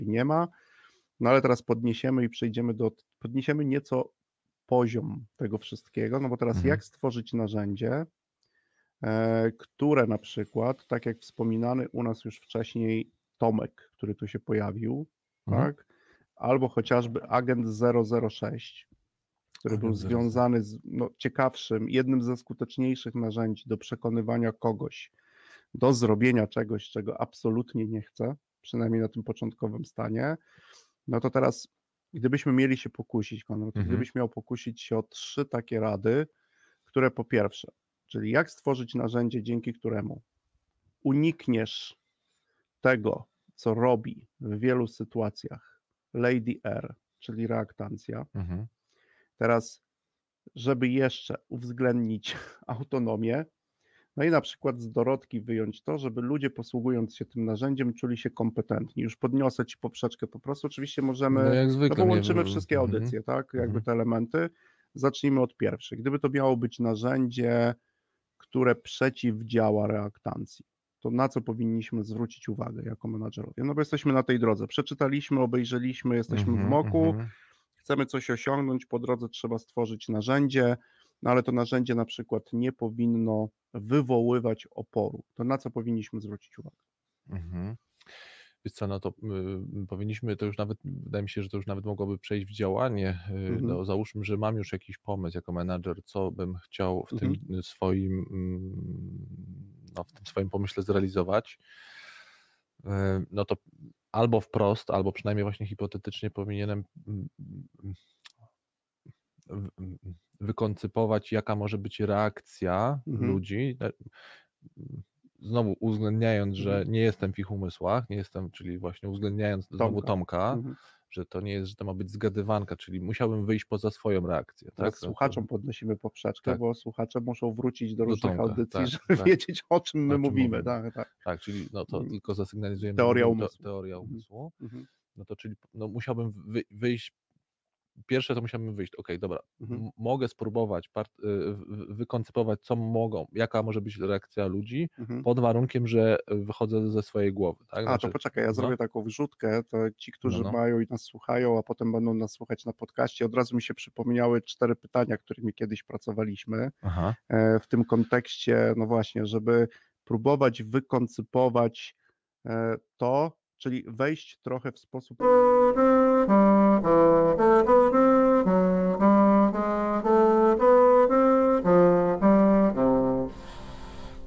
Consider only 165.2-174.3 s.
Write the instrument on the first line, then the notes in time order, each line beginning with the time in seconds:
bassoon
165.20 B3
165.74 C4
166.27 G3
166.82 E3
167.36 A3
167.65 B3
167.91 C4
168.44 F#3
168.98 G3
169.51 G#3
170.03 A3
170.58 B3
171.08 C4
171.64 F3
172.20 G3
172.73 C3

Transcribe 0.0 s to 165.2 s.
nie ma. No ale teraz podniesiemy i przejdziemy do, podniesiemy nieco poziom tego wszystkiego, no bo teraz Mhm. jak stworzyć narzędzie, e, które na przykład, tak jak wspominany u nas już wcześniej Tomek, który tu się pojawił, Mhm. tak, albo chociażby agent 006, który był Agent 006. związany z no, ciekawszym, jednym ze skuteczniejszych narzędzi do przekonywania kogoś do zrobienia czegoś, czego absolutnie nie chce, przynajmniej na tym początkowym stanie, no to teraz, gdybyśmy mieli się pokusić, Konrad, Mhm. gdybyś miał pokusić się o trzy takie rady, które po pierwsze, czyli jak stworzyć narzędzie, dzięki któremu unikniesz tego, co robi w wielu sytuacjach Lady R, czyli reaktancja, Mhm. teraz, żeby jeszcze uwzględnić autonomię, no i na przykład z dorodki wyjąć to, żeby ludzie posługując się tym narzędziem czuli się kompetentni. Już podniosę ci poprzeczkę po prostu. Oczywiście możemy, No jak no zwykle. bo nie- łączymy wszystkie Mhm. audycje, tak? Jakby Mhm. te elementy. Zacznijmy od pierwszej. Gdyby to miało być narzędzie, które przeciwdziała reaktancji, to na co powinniśmy zwrócić uwagę jako menadżerowie? No bo jesteśmy na tej drodze. Przeczytaliśmy, obejrzeliśmy, jesteśmy w Mhm, moku, mhm. chcemy coś osiągnąć, po drodze trzeba stworzyć narzędzie, no ale to narzędzie na przykład nie powinno wywoływać oporu. To na co powinniśmy zwrócić uwagę? Mhm. Wiesz co, no to y, powinniśmy, to już nawet, wydaje mi się, że to już nawet mogłoby przejść w działanie. Y, Mhm. No, załóżmy, że mam już jakiś pomysł jako menadżer, co bym chciał w Mhm. tym swoim, mm, no, w tym swoim pomyśle zrealizować. Y, No to albo wprost, albo przynajmniej właśnie hipotetycznie powinienem mm, mm, wykoncypować, jaka może być reakcja Mhm. ludzi. Znowu uwzględniając, że Mhm. nie jestem w ich umysłach, nie jestem, czyli właśnie uwzględniając znowu Tomka. Tomka, Mhm. że to nie jest, że to ma być zgadywanka, czyli musiałbym wyjść poza swoją reakcję. Teraz Tak? słuchaczom podnosimy poprzeczkę, Tak. bo słuchacze muszą wrócić do Do różnych Tomka, audycji, tak, żeby tak. wiedzieć, o czym my O czym mówimy. mówimy. Tak, tak. Tak, czyli no to Mhm. tylko zasygnalizujemy Teoria umysłu. To, teoria Mhm. umysłu. Mhm. No to czyli no, musiałbym wy, wyjść. Pierwsze to musiałbym wyjść, okej, dobra, Mhm. mogę spróbować y, wykoncypować, co mogą, jaka może być reakcja ludzi, Mhm. pod warunkiem, że wychodzę ze swojej głowy. Tak? A, Znaczy, to poczekaj, ja no. zrobię taką wrzutkę, to ci, którzy No, no. mają i nas słuchają, a potem będą nas słuchać na podcaście, od razu mi się przypomniały cztery pytania, którymi kiedyś pracowaliśmy. Aha, e, w tym kontekście, no właśnie, żeby próbować wykoncypować e, to, czyli wejść trochę w sposób